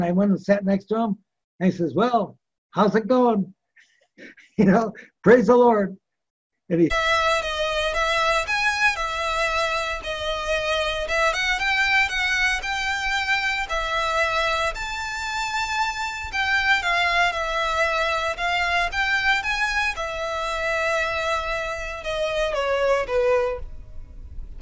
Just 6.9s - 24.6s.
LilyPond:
\new Staff \with { instrumentName = "violin" } { \time 4/4 \tempo 4 = 115 e''4 dis''4 e''4 gis''4 | e''2 dis''2 | e''8 fis''8 g''4 fis''4 g''4~ | g''4 e''2 a''4~ |
a''2 g''4 f''4 | e''2 f''4 g''4 | gis''4 e''2.~ | e''4 dis''4 cis''4 b'4 | }